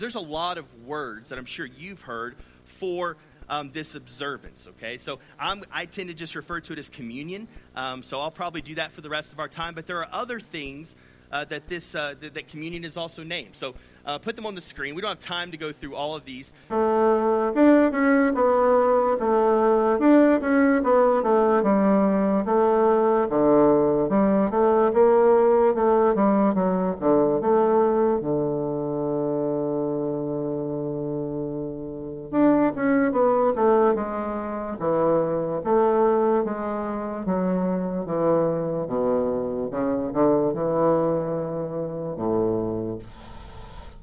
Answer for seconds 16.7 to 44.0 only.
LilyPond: \new Staff \with { instrumentName = "bassoon" } { \time 4/4 \tempo 4 = 73 a4 d'8 cis'8 b4 a4 | d'8 cis'8 b8 a8 g4 a4 | d4 g8 a8 ais4 a8 g8 | fis8 d8 a4 d2~ |
d2. d'8 cis'8 | b8 a8 gis4 e4 a4 | gis4 fis4 e4 b,4 | cis8 d8 e2 a,4 | }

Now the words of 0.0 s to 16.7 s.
there's a lot of words that I'm sure you've heard for um, this observance, okay? So I'm, i tend to just refer to it as communion, um, so I'll probably do that for the rest of our time, but there are other things uh, that this uh, that, that, communion is also named. So uh, put them on the screen. We don't have time to go through all of these